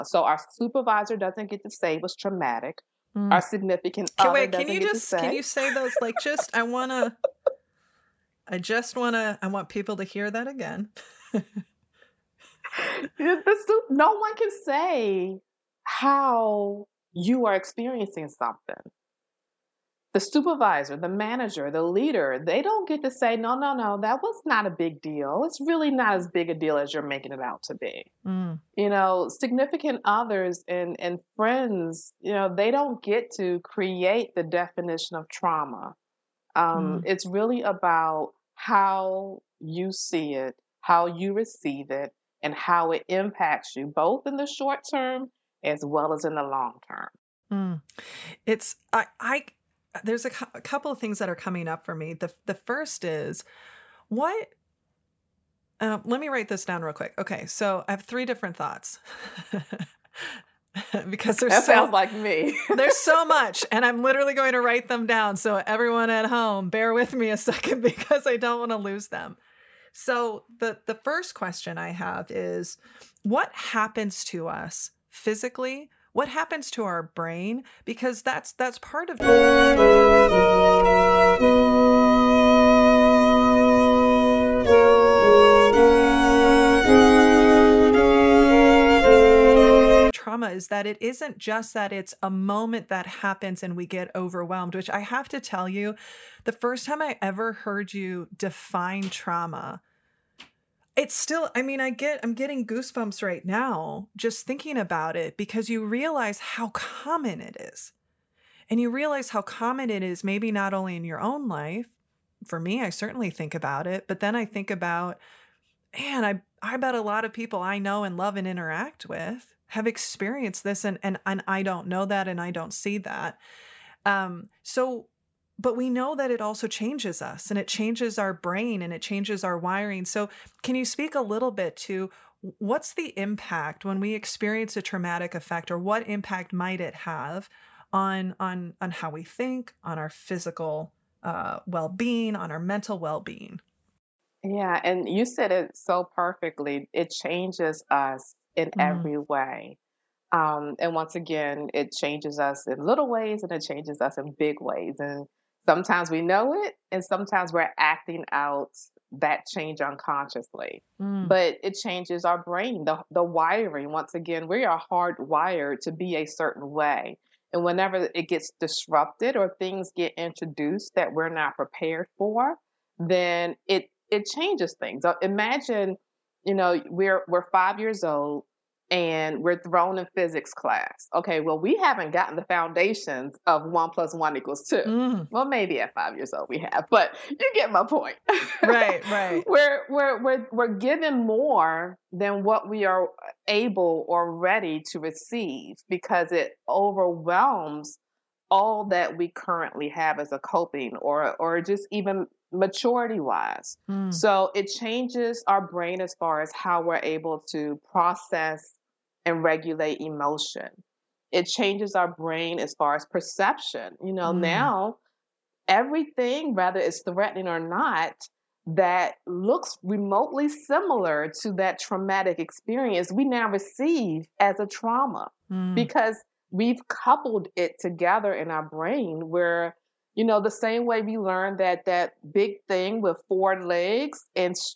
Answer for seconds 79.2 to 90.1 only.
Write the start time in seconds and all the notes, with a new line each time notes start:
79.20 A#3 C#4 C#5 F#5
79.75 G#3 B4 E5
80.27 F#3 F#4 A#4 D#5
80.85 E5
81.39 B3 B4 D#5
84.65 A#3 A#4 C#5
85.20 G#3
85.72 A#3 C#4 F#5
86.83 C4 D#4 G#4
87.93 C#4 F5
88.47 A#4
89.01 A3 C4 C5
89.55 D#5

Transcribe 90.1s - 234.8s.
trauma is that it isn't just that it's a moment that happens and we get overwhelmed which i have to tell you the first time i ever heard you define trauma it's still i mean i get i'm getting goosebumps right now just thinking about it because you realize how common it is. And you realize how common it is maybe not only in your own life for me i certainly think about it but then i think about man i I bet a lot of people I know and love and interact with have experienced this and and, and I don't know that and I don't see that. Um, so but we know that it also changes us and it changes our brain and it changes our wiring. So can you speak a little bit to what's the impact when we experience a traumatic effect or what impact might it have on on on how we think, on our physical uh, well-being, on our mental well-being? Yeah, and you said it so perfectly. It changes us in mm. every way. Um, and once again, it changes us in little ways and it changes us in big ways. And sometimes we know it, and sometimes we're acting out that change unconsciously. Mm. But it changes our brain, the, the wiring. Once again, we are hardwired to be a certain way. And whenever it gets disrupted or things get introduced that we're not prepared for, then it it changes things. Uh, imagine, you know, we're we're five years old and we're thrown in physics class. Okay, well, we haven't gotten the foundations of one plus one equals two. Mm. Well, maybe at five years old we have, but you get my point. Right, right. we're we're we're we're given more than what we are able or ready to receive because it overwhelms all that we currently have as a coping or or just even maturity wise. Mm. So it changes our brain as far as how we're able to process and regulate emotion. It changes our brain as far as perception. You know, mm. now everything, whether it's threatening or not, that looks remotely similar to that traumatic experience, we now receive as a trauma mm. because we've coupled it together in our brain where you know, the same way we learned that that big thing with four legs and